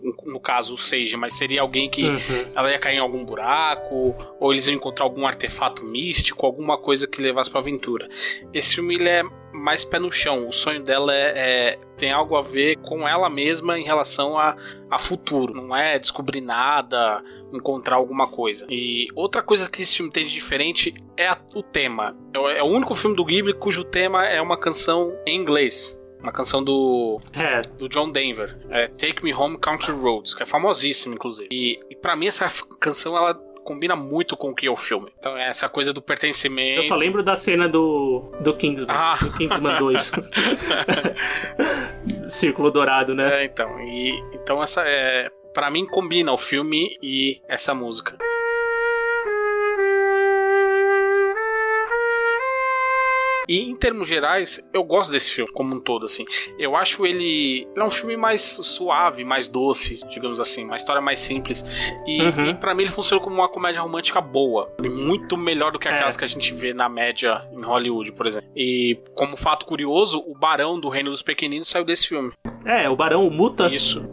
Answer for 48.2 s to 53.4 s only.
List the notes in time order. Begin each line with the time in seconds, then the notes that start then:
48.20 A#4
49.26 G#4
49.77 G4
51.34 A4
51.89 A#4
52.39 C5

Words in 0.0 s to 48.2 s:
no caso, seja, mas seria alguém que uhum. ela ia cair em algum buraco, ou eles iam encontrar algum artefato místico, alguma coisa que levasse pra aventura. Esse filme ele é mais pé no chão. O sonho dela é, é tem algo a ver com ela mesma em relação a, a futuro. Não é descobrir nada, encontrar alguma coisa. E outra coisa que esse filme tem de diferente é a, o tema. É, é o único filme do Ghibli cujo tema é uma canção em inglês. Uma canção do, é. do John Denver, é Take Me Home Country Roads, que é famosíssima, inclusive. E, e para mim essa canção ela combina muito com o que é o filme. Então é essa coisa do pertencimento. Eu só lembro da cena do, do Kingsman, ah. do Kingsman 2. Círculo Dourado, né? É, então. E, então essa é para mim combina o filme e essa música.